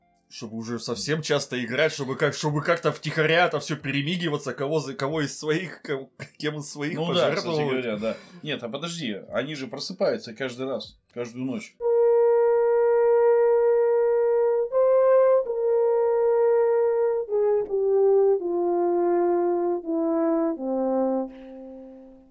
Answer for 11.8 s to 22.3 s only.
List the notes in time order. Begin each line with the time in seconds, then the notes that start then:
11.80 A#4
14.71 C5
15.46 A#4
17.28 G#4
17.68 G4
18.40 F4
19.83 E4
20.56 C4